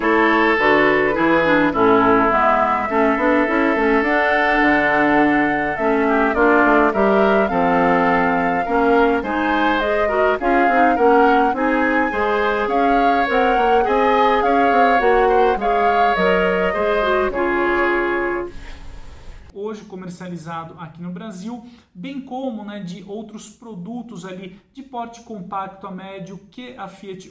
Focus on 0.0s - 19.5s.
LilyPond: <<
  \new Staff \with { instrumentName = "flute" } { \time 4/4 \tempo 4 = 104 cis''4 b'2 a'4 | e''2. fis''4~ | fis''2 e''4 d''4 | e''4 f''2. |
gis''4 dis''4 f''4 fis''4 | gis''2 f''4 fis''4 | gis''4 f''4 fis''4 f''4 | dis''2 cis''2 | }
  \new Staff \with { instrumentName = "oboe" } { \time 4/4 a'2 gis'4 e'4~ | e'4 a'2.~ | a'2~ a'8 g'8 f'4 | ais'4 a'2 ais'4 |
c''4. ais'8 gis'4 ais'4 | gis'4 c''4 cis''2 | dis''4 cis''4. c''8 cis''4~ | cis''4 c''4 gis'2 | }
  \new Staff \with { instrumentName = "clarinet" } { \time 4/4 e'4 fis'4 e'8 d'8 cis'4 | b4 cis'8 d'8 e'8 cis'8 d'4~ | d'2 cis'4 d'4 | g'4 c'2 cis'4 |
dis'4 gis'8 fis'8 f'8 dis'8 cis'4 | dis'4 gis'2 ais'4 | gis'2 fis'4 gis'4 | ais'4 gis'8 fis'8 f'2 | }
  \new Staff \with { instrumentName = "bassoon" } { \time 4/4 a4 d4 e4 a,4 | gis4 a8 b8 cis'8 a8 d'4 | d2 a4 ais8 a8 | g4 f2 ais4 |
gis2 cis'8 c'8 ais4 | c'4 gis4 cis'4 c'8 ais8 | c'4 cis'8 c'8 ais4 gis4 | fis4 gis4 cis2 | }
>>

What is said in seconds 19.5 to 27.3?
hoje comercializado aqui no Brasil, bem como né, de outros produtos ali de porte compacto a médio que a Fiat